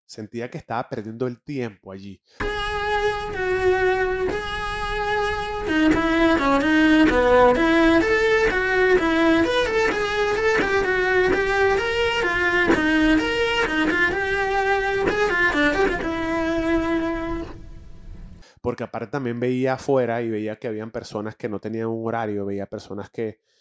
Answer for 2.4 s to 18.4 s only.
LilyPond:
\new Staff \with { instrumentName = "cello" } { \time 4/4 \tempo 4 = 128 gis'2 fis'2 | gis'2. dis'8 e'8~ | e'8 cis'8 dis'4 b4 e'4 | a'4 fis'4 e'4 b'8 a'8 |
gis'4 a'8 g'8 fis'4 g'4 | ais'4 f'4 dis'4 ais'4 | dis'8 f'8 g'2 gis'8 f'8 | d'8 g'16 f'16 e'2. | }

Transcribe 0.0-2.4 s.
Sentía que estaba perdiendo el tiempo allí,